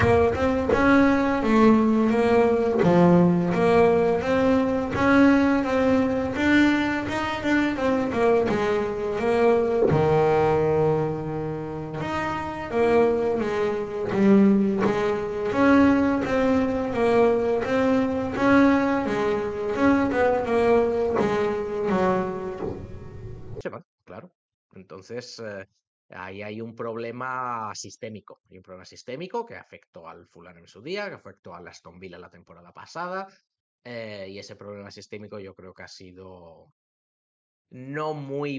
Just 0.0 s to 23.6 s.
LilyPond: \new Staff \with { instrumentName = "double bass" } { \time 4/4 \tempo 4 = 85 ais8 c'8 cis'4 a4 ais4 | f4 ais4 c'4 cis'4 | c'4 d'4 dis'8 d'8 c'8 ais8 | gis4 ais4 dis2~ |
dis4 dis'4 ais4 gis4 | g4 gis4 cis'4 c'4 | ais4 c'4 cis'4 gis4 | cis'8 b8 ais4 gis4 fis4 | }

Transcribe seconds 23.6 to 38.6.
se van, claro. Entonces, eh, ahí hay un problema sistémico. Hay un problema sistémico que afectó al Fulham en su día, que afectó al Aston Villa la temporada pasada. Eh, y ese problema sistémico yo creo que ha sido no muy